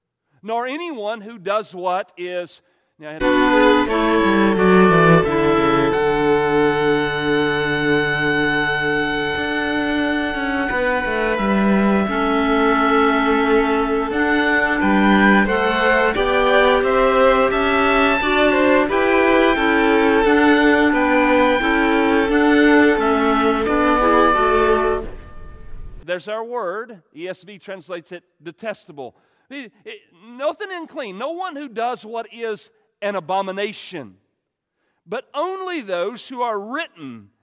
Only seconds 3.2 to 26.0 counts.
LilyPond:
<<
  \new Staff \with { instrumentName = "oboe" } { \time 4/4 \tempo 4 = 88 b'4 cis''4 d''4 e''4 | fis''1~ | fis''1 | e''1 |
fis''4 g''4 fis''4 g''4 | e''4 a''2 g''4~ | g''4 fis''4 g''2 | fis''4 e''4 d''2 | }
  \new Staff \with { instrumentName = "violin" } { \time 4/4 fis'8 gis'8 a'2.~ | a'1~ | a'2. b'4~ | b'4 a'2.~ |
a'4 b'4 c''4 d''4 | c''4 e''4 d''8 c''8 b'4 | a'2 b'4 a'4~ | a'2~ a'8 gis'8 a'4 | }
  \new Staff \with { instrumentName = "clarinet" } { \time 4/4 d'4 e'4 fis'4 e'4 | d'1~ | d'1~ | d'4 cis'2. |
d'2 a'4 g'4~ | g'2 fis'4 g'4 | e'4 d'2 e'4 | d'4 cis'4 d'8 e'8 fis'4 | }
  \new Staff \with { instrumentName = "cello" } { \time 4/4 b4 a8 g8 fis8 e8 d8 cis8 | d1~ | d4 d'4. cis'8 b8 a8 | g4 a2. |
d'4 g4 a4 b4 | c'4 cis'4 d'4 e'4 | cis'4 d'4 b4 cis'4 | d'4 a4 b4 a4 | }
>>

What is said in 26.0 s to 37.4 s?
there's our word, ESV translates it detestable. It, it, nothing unclean, no one who does what is an abomination, but only those who are written